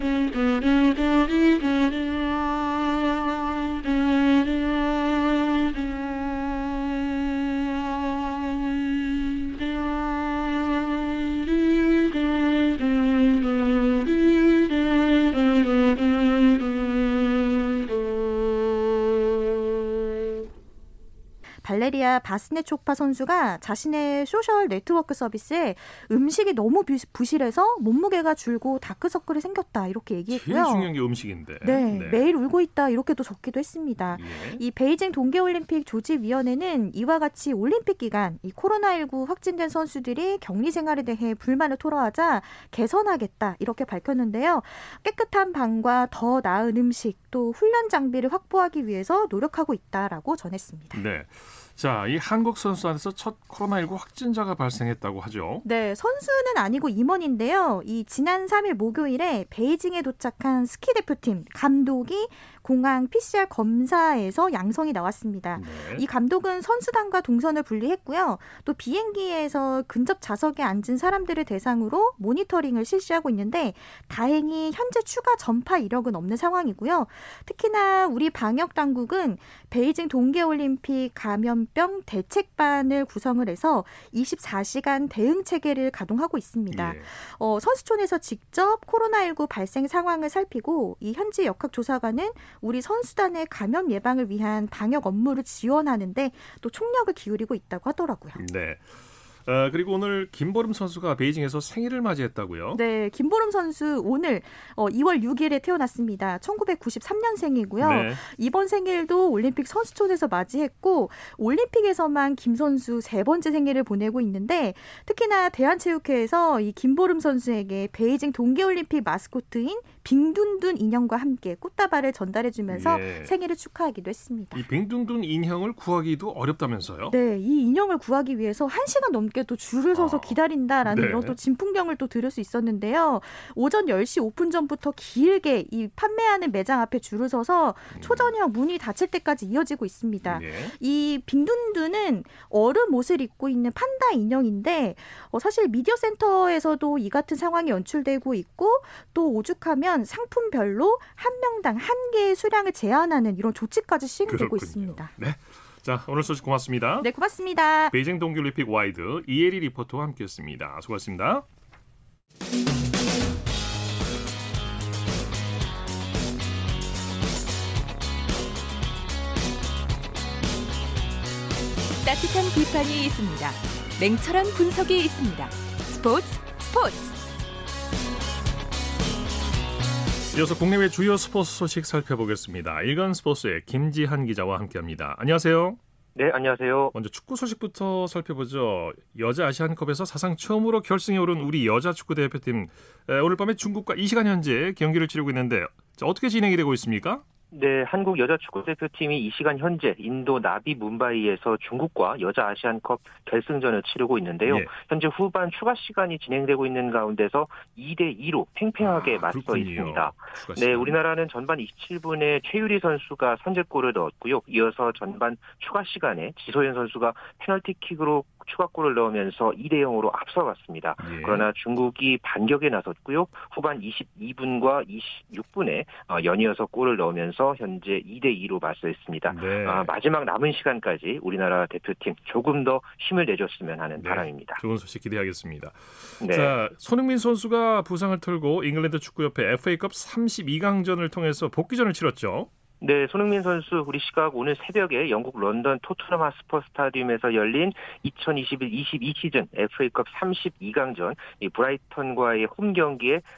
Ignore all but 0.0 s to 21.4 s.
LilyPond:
\new Staff \with { instrumentName = "viola" } { \time 4/4 \tempo 4 = 94 cis'8 b8 cis'8 d'8 e'8 cis'8 d'4~ | d'2 cis'4 d'4~ | d'4 cis'2.~ | cis'2. d'4~ |
d'2 e'4 d'4 | c'4 b4 e'4 d'4 | c'8 b8 c'4 b2 | a1 | }